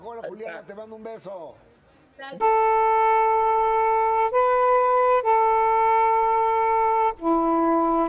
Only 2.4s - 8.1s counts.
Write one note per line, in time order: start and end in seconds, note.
2.40 4.30 A4
4.31 5.22 B4
5.22 7.13 A4
7.19 8.09 E4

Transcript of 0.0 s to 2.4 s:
Hola, Juliana, te mando un beso. tal?